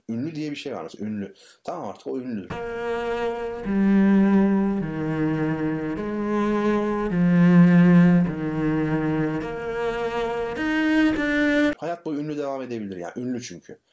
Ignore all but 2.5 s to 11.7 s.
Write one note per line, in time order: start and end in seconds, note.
2.50 3.63 A#3
3.65 4.80 G3
4.81 5.96 D#3
5.96 7.10 G#3
7.10 8.25 F3
8.27 9.41 D#3
9.41 10.56 A#3
10.56 11.14 D#4
11.16 11.73 D4